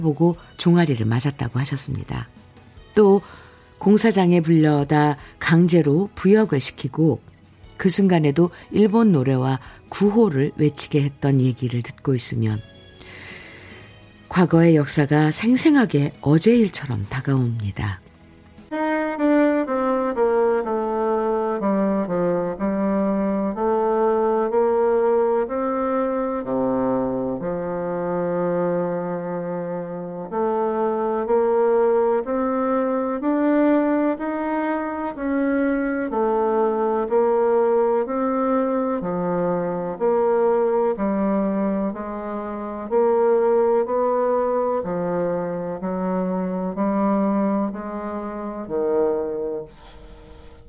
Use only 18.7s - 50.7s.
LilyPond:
\new Staff \with { instrumentName = "bassoon" } { \time 4/4 \tempo 4 = 62 dis'8 d'8 c'8 ais8 a4 g8 f8 | g4 a4 ais4 c'4 | c4 f2. | a4 ais4 c'4 d'4 |
dis'4 cis'4 a4 ais4 | c'4 f4 ais4 g4 | gis4 ais4 b4 f4 | fis4 g4 gis4 dis4 | }